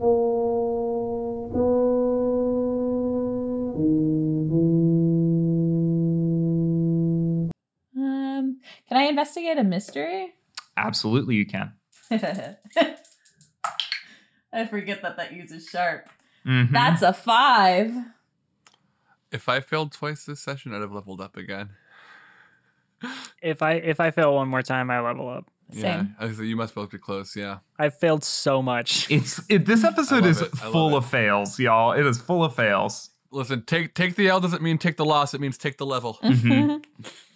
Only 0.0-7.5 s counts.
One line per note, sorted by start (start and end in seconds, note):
0.00 1.50 A#3
1.53 3.74 B3
3.74 4.49 D#3
4.49 7.49 E3